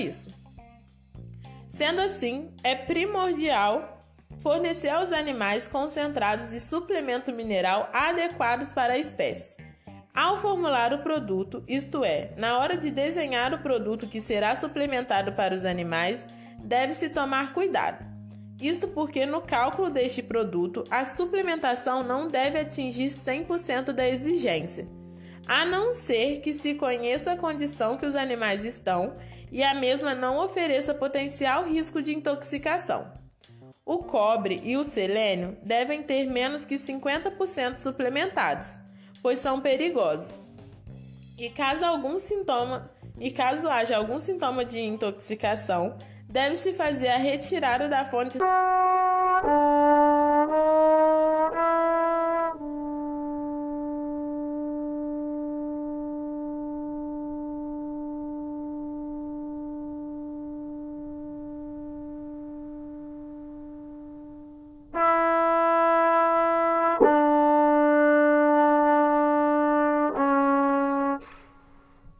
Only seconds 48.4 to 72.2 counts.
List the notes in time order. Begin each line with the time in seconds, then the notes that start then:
48.40 F#4
49.44 D4
50.48 D#4
51.52 E4
52.53 D4
64.93 E4
67.03 D4
70.16 C#4